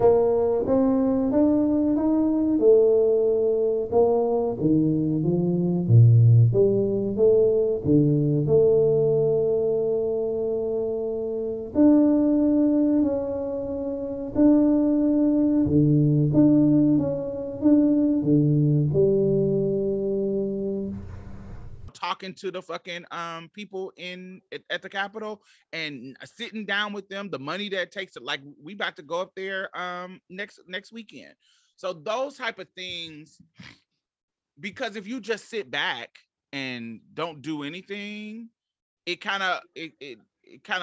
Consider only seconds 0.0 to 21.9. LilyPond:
\new Staff \with { instrumentName = "tuba" } { \time 4/4 \tempo 4 = 92 ais4 c'4 d'4 dis'4 | a2 ais4 dis4 | f4 ais,4 g4 a4 | d4 a2.~ |
a2 d'2 | cis'2 d'2 | d4 d'4 cis'4 d'4 | d4 g2. | }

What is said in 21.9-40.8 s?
talking to the fucking um people in at, at the capitol and sitting down with them the money that takes it, like we about to go up there um next next weekend. So those type of things because if you just sit back and don't do anything it kind of it, it, it kind